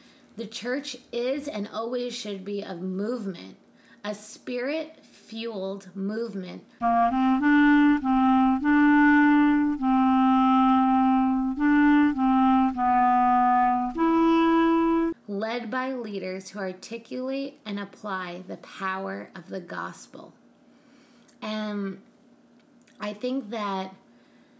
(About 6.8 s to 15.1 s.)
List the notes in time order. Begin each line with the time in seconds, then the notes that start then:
6.81 A#3
7.10 C4
7.40 D4
8.01 C4
8.61 D4
9.78 C4
11.57 D4
12.13 C4
12.74 B3
13.94 E4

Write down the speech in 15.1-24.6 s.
led by leaders who articulate and apply the power of the gospel. And I think that